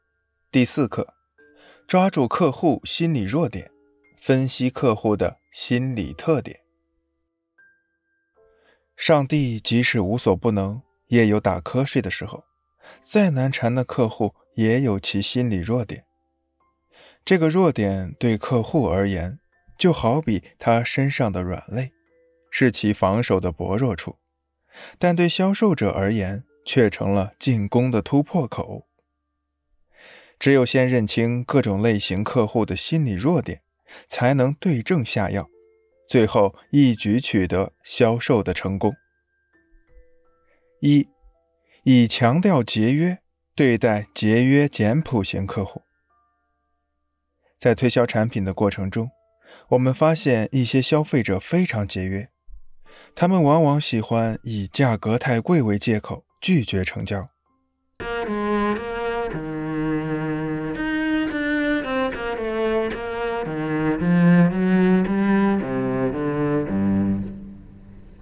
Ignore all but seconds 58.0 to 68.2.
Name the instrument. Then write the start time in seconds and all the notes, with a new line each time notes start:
cello
58.00 A#3
58.26 G#3
58.76 A#3
59.33 D#3
60.75 D#4
61.31 D4
61.84 C4
62.14 A#3
62.37 A3
62.93 A#3
63.45 D#3
64.00 F3
64.51 F#3
65.07 G3
65.61 C3
66.12 D3
66.68 G2